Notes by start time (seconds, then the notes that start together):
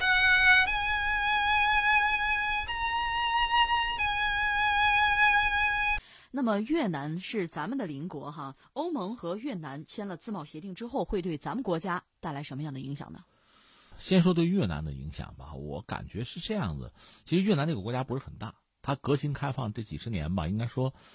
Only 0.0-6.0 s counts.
0.00 F#5
0.66 G#5
2.67 A#5
3.98 G#5